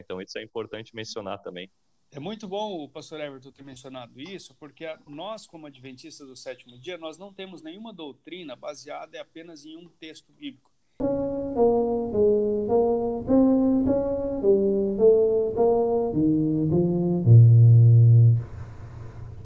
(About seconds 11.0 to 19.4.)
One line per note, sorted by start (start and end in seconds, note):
11.00 11.55 C#4
11.55 12.12 A#3
12.12 12.68 G#3
12.68 13.25 A#3
13.27 13.84 C4
13.86 14.42 C#4
14.42 14.98 G3
14.98 15.55 A3
15.56 16.13 A#3
16.13 16.70 D#3
16.71 17.24 F3
17.24 18.39 A#2